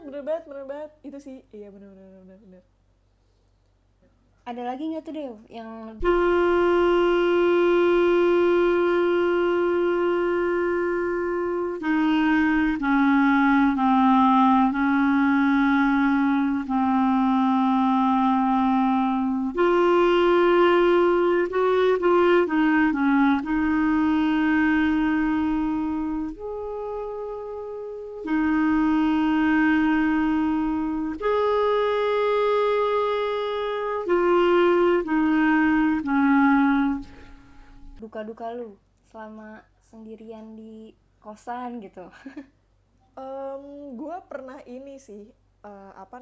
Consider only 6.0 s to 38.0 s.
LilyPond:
\new Staff \with { instrumentName = "clarinet" } { \time 4/4 \tempo 4 = 62 f'1~ | f'2 dis'4 cis'4 | c'4 cis'2 c'4~ | c'2 f'2 |
fis'8 f'8 dis'8 cis'8 dis'2~ | dis'4 gis'2 dis'4~ | dis'2 gis'2~ | gis'4 f'4 dis'4 cis'4 | }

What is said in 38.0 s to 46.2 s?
duka-duka lu selama sendirian di kosan gitu Em, gue pernah ini sih eh, apa